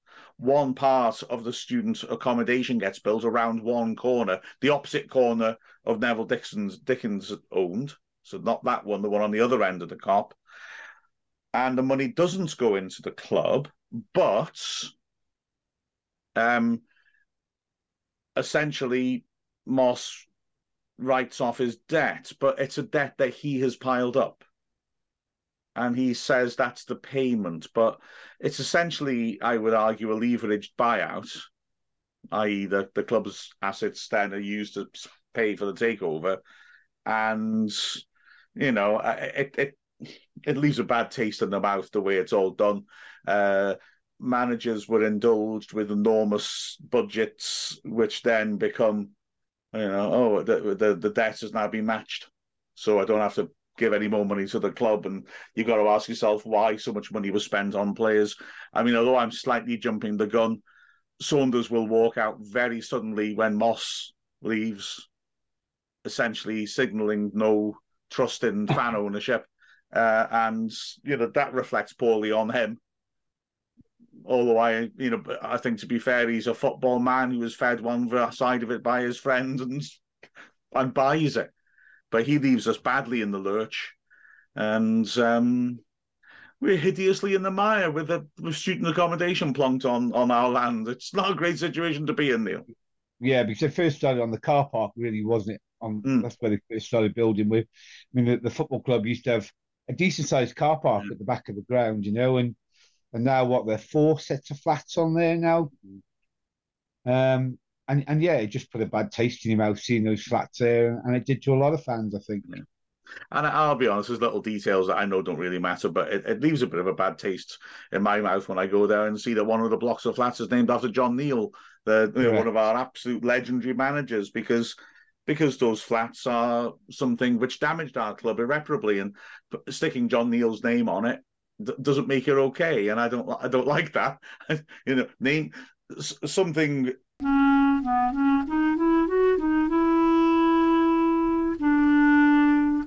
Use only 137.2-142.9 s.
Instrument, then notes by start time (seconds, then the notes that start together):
clarinet
137.20 C#4
137.82 B3
138.11 C#4
138.47 D#4
138.76 E4
139.07 F#4
139.37 D#4
139.68 E4
141.59 D4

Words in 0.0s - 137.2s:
One part of the student accommodation gets built around one corner, the opposite corner of Neville Dixon's Dickens owned. So not that one, the one on the other end of the Kop. And the money doesn't go into the club, but um, essentially Moss writes off his debt, but it's a debt that he has piled up. And he says that's the payment, but it's essentially, I would argue, a leveraged buyout, i.e., the, the club's assets then are used to pay for the takeover. And, you know, it, it, it leaves a bad taste in the mouth the way it's all done. Uh, managers were indulged with enormous budgets, which then become, you know, oh, the the, the debt has now been matched, so I don't have to give any more money to the club. And you've got to ask yourself why so much money was spent on players. I mean, although I'm slightly jumping the gun, Saunders will walk out very suddenly when Moss leaves, essentially signalling no trust in fan ownership. Uh, and you know that reflects poorly on him although I, you know, I think to be fair, he's a football man who was fed one side of it by his friends and and buys it, but he leaves us badly in the lurch, and um, we're hideously in the mire with the with student accommodation plonked on on our land. It's not a great situation to be in, Neil. Yeah, because it first started on the car park, really, wasn't it? On Mm. that's where they first started building with. I mean, the, the football club used to have a decent sized car park Mm. at the back of the ground, you know, and and now what? There are four sets of flats on there now. Um, and and yeah, it just put a bad taste in your mouth seeing those flats there, and it did to a lot of fans, I think. And I'll be honest, there's little details that I know don't really matter, but it, it leaves a bit of a bad taste in my mouth when I go there and see that one of the blocks of flats is named after John Neal, the you know, Yeah. one of our absolute legendary managers. Because because those flats are something which damaged our club irreparably, and sticking John Neal's name on it doesn't make it okay. And I don't, I don't like that. you know, name something